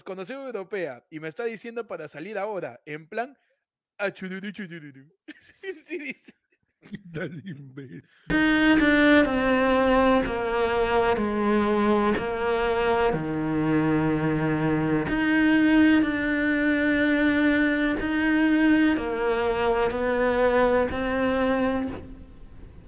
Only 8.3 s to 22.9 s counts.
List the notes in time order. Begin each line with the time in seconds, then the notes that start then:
8.30 D#4
8.79 D4
9.25 C4
10.25 A#3
11.16 G#3
12.17 A#3
13.13 D#3
15.08 D#4
16.02 D4
18.00 D#4
18.97 A#3
19.90 B3
20.91 C4